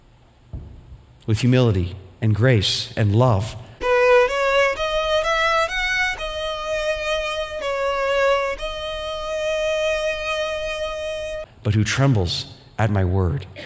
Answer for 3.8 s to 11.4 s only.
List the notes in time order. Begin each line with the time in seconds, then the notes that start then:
3.82 B4
4.28 C#5
4.76 D#5
5.23 E5
5.68 F#5
6.18 D#5
7.61 C#5
8.58 D#5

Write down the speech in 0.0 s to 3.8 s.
With humility and grace and love,